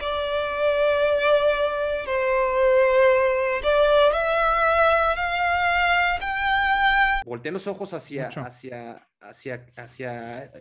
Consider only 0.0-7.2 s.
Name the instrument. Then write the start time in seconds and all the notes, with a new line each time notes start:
violin
0.00 D5
2.05 C5
3.63 D5
4.12 E5
5.15 F5
6.20 G5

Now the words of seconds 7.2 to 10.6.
volteen los ojos hacia, hacia, hacia, hacia